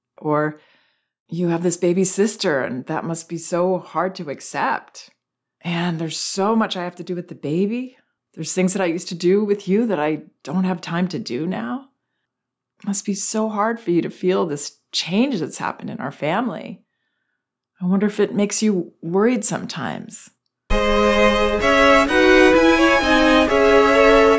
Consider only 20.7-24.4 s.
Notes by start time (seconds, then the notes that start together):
20.70 G#3 G#4 C5 D#5
21.59 C#4 C#5 E5
22.07 D#4 F#4 B4 F#5
22.52 E4 G#5
22.77 C#5
23.01 C4 D#4 D#5
23.47 C#4 G#4 C#5 E5
23.93 A4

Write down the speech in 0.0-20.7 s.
Or you have this baby sister, and that must be so hard to accept. And there's so much I have to do with the baby. There's things that I used to do with you that I don't have time to do now. It must be so hard for you to feel this change that's happened in our family. I wonder if it makes you worried sometimes,